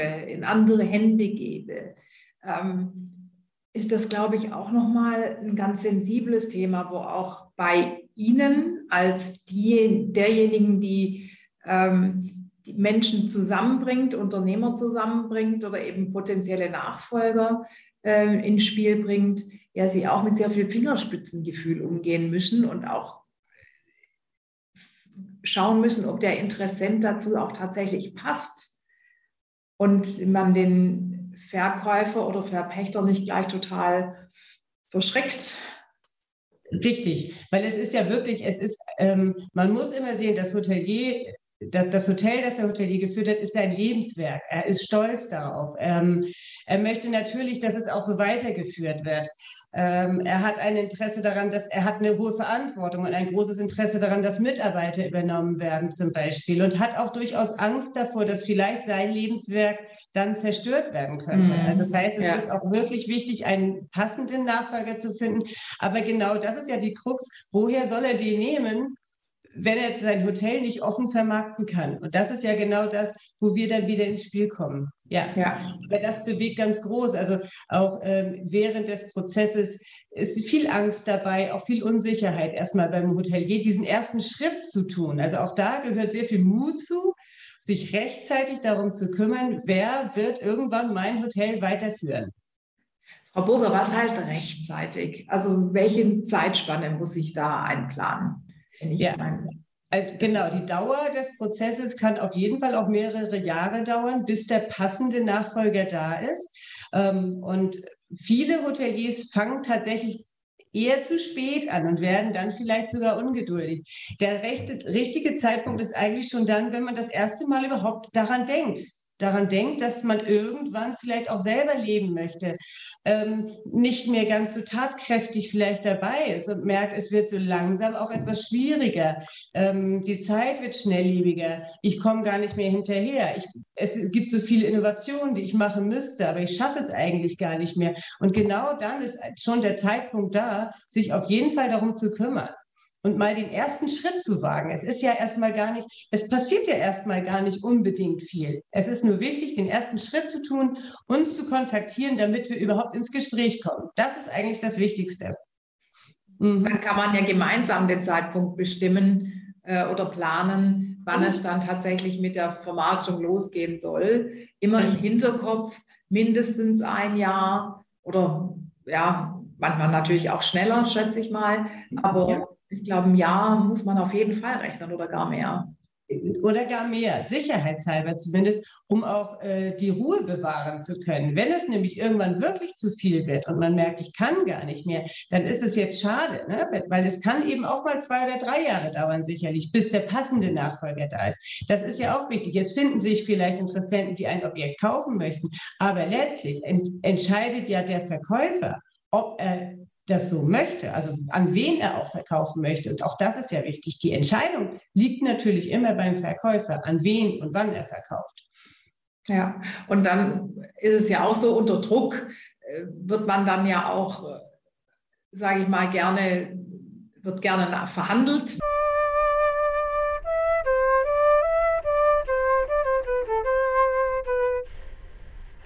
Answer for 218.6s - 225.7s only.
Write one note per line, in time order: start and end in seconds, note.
218.60 220.20 D5
220.24 220.64 E5
220.64 221.04 C5
221.04 221.42 D5
221.42 221.82 E5
221.83 222.23 D5
222.27 222.67 C5
222.67 222.83 D5
222.83 223.03 C5
223.05 223.25 B4
223.27 223.44 A4
223.44 224.24 C5
224.25 224.65 B4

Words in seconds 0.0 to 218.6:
in andere Hände gebe, ähm, ist das, glaube ich, auch nochmal ein ganz sensibles Thema, wo auch bei Ihnen als die, derjenigen, die ähm, die Menschen zusammenbringt, Unternehmer zusammenbringt oder eben potenzielle Nachfolger äh, ins Spiel bringt, ja, sie auch mit sehr viel Fingerspitzengefühl umgehen müssen und auch schauen müssen, ob der Interessent dazu auch tatsächlich passt und man den Verkäufer oder Verpächter nicht gleich total verschreckt. Richtig, weil es ist ja wirklich, es ist, ähm, man muss immer sehen, das Hotelier das Hotel, das der Hotelier geführt hat, ist sein Lebenswerk. Er ist stolz darauf. Ähm, er möchte natürlich, dass es auch so weitergeführt wird. Ähm, er hat ein Interesse daran, dass er hat eine hohe Verantwortung und ein großes Interesse daran, dass Mitarbeiter übernommen werden zum Beispiel und hat auch durchaus Angst davor, dass vielleicht sein Lebenswerk dann zerstört werden könnte. Mhm. Also das heißt, es ja. ist auch wirklich wichtig, einen passenden Nachfolger zu finden. Aber genau das ist ja die Krux. Woher soll er die nehmen? Wenn er sein Hotel nicht offen vermarkten kann. Und das ist ja genau das, wo wir dann wieder ins Spiel kommen. Ja, ja. aber das bewegt ganz groß. Also auch ähm, während des Prozesses ist viel Angst dabei, auch viel Unsicherheit erstmal beim Hotelier, diesen ersten Schritt zu tun. Also auch da gehört sehr viel Mut zu, sich rechtzeitig darum zu kümmern, wer wird irgendwann mein Hotel weiterführen. Frau Burger, was heißt rechtzeitig? Also welche Zeitspanne muss ich da einplanen? Ja. Also genau, die Dauer des Prozesses kann auf jeden Fall auch mehrere Jahre dauern, bis der passende Nachfolger da ist. Ähm, und viele Hoteliers fangen tatsächlich eher zu spät an und werden dann vielleicht sogar ungeduldig. Der rechte, richtige Zeitpunkt ist eigentlich schon dann, wenn man das erste Mal überhaupt daran denkt daran denkt, dass man irgendwann vielleicht auch selber leben möchte, ähm, nicht mehr ganz so tatkräftig vielleicht dabei ist und merkt, es wird so langsam auch etwas schwieriger. Ähm, die Zeit wird schnelllebiger. Ich komme gar nicht mehr hinterher. Ich, es gibt so viele Innovationen, die ich machen müsste, aber ich schaffe es eigentlich gar nicht mehr. Und genau dann ist schon der Zeitpunkt da, sich auf jeden Fall darum zu kümmern und mal den ersten Schritt zu wagen. Es ist ja erstmal gar nicht, es passiert ja erstmal gar nicht unbedingt viel. Es ist nur wichtig, den ersten Schritt zu tun, uns zu kontaktieren, damit wir überhaupt ins Gespräch kommen. Das ist eigentlich das Wichtigste. Mhm. Dann kann man ja gemeinsam den Zeitpunkt bestimmen äh, oder planen, wann mhm. es dann tatsächlich mit der Vermarktung losgehen soll. Immer im Hinterkopf mindestens ein Jahr oder ja, manchmal natürlich auch schneller, schätze ich mal. Aber ja ich glaube, ein Jahr muss man auf jeden Fall rechnen oder gar mehr. Oder gar mehr, sicherheitshalber zumindest, um auch äh, die Ruhe bewahren zu können. Wenn es nämlich irgendwann wirklich zu viel wird und man merkt, ich kann gar nicht mehr, dann ist es jetzt schade, ne? weil es kann eben auch mal zwei oder drei Jahre dauern, sicherlich, bis der passende Nachfolger da ist. Das ist ja auch wichtig. Jetzt finden sich vielleicht Interessenten, die ein Objekt kaufen möchten, aber letztlich ent entscheidet ja der Verkäufer, ob er das so möchte, also an wen er auch verkaufen möchte. Und auch das ist ja wichtig. Die Entscheidung liegt natürlich immer beim Verkäufer, an wen und wann er verkauft. Ja, und dann ist es ja auch so, unter Druck äh, wird man dann ja auch, äh, sage ich mal, gerne, wird gerne verhandelt